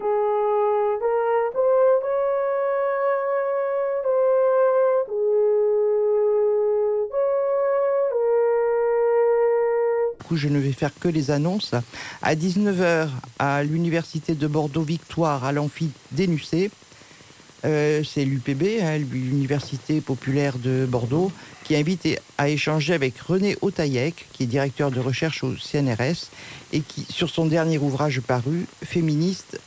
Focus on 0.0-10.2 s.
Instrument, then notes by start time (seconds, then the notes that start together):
horn
0.00 G#4
1.00 A#4
1.54 C5
2.01 C#5
4.04 C5
5.08 G#4
7.10 C#5
8.11 A#4